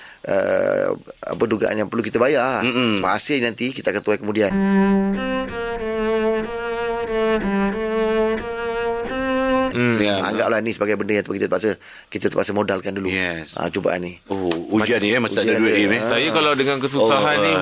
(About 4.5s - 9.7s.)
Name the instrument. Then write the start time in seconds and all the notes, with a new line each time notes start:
cello
4.50 G3
5.16 C4
5.48 A#3
5.79 A3
6.44 A#3
7.08 A3
7.43 G3
7.73 A3
8.39 A#3
9.09 C4